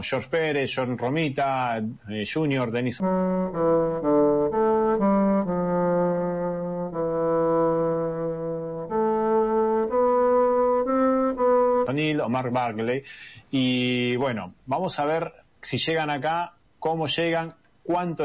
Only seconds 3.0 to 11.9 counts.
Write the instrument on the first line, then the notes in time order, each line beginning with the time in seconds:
bassoon
3.00 F#3
3.52 E3
4.01 D3
4.50 A3
4.98 G3
5.44 F3
6.91 E3
8.88 A3
9.89 B3
10.84 C4
11.36 B3